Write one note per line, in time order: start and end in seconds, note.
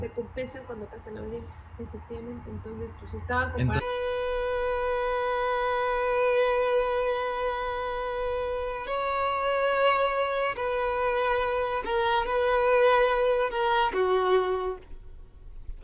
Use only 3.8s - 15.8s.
3.80 8.86 B4
8.86 10.55 C#5
10.56 11.83 B4
11.85 12.25 A#4
12.25 13.50 B4
13.50 13.92 A#4
13.93 14.77 F#4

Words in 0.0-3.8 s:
Se compensan cuando cazas la ballena, efectivamente. Entonces, pues estaban comparando.